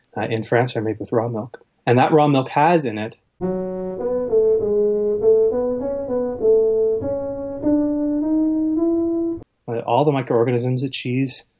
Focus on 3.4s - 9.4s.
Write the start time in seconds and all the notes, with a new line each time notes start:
3.41 F#3
3.99 B3
4.29 A3
4.60 G#3
5.21 A3
5.51 B3
5.79 C#4
6.08 B3
6.41 A3
7.01 C#4
7.62 D4
8.21 D#4
8.76 E4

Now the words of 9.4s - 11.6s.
uh, all the microorganisms that cheese